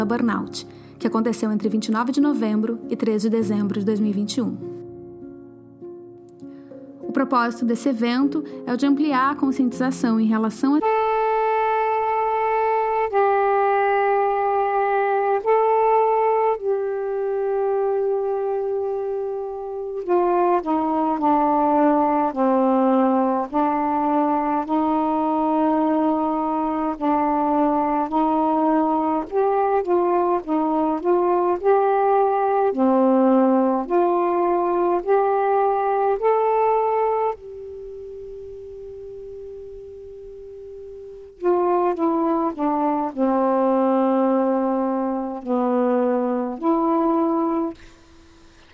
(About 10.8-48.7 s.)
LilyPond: \new Staff \with { instrumentName = "saxophone" } { \time 4/4 \tempo 4 = 52 a'2 g'2 | a'4 g'2. | f'8 dis'8 d'4 c'4 d'4 | dis'2 d'4 dis'4 |
g'8 f'8 dis'8 f'8 g'4 c'4 | f'4 g'4 a'4 g'4~ | g'2~ g'8 f'8 e'8 d'8 | c'2 b4 e'4 | }